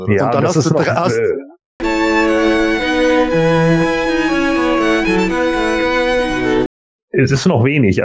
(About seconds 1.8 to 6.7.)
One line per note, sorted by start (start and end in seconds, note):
1.80 2.81 A3
1.80 2.80 E4
1.80 2.78 C#5
1.80 2.27 A5
2.27 3.28 F#5
2.78 3.32 B3
2.78 3.29 D#4
2.78 4.27 B4
3.29 3.83 E3
3.29 6.17 E4
3.29 4.80 G#5
3.83 4.08 E4
4.08 4.32 D#4
4.27 4.55 C#4
4.27 5.02 C#5
4.55 4.78 B3
4.78 5.03 A3
4.78 5.05 F#5
5.05 5.28 F#3
5.05 5.30 A4
5.05 5.17 G#5
5.18 5.29 A5
5.28 5.53 B3
5.28 6.42 B4
5.28 6.66 F#5
5.54 5.79 A3
5.81 6.30 B3
6.18 6.66 D#4
6.30 6.66 B2
6.42 6.66 A4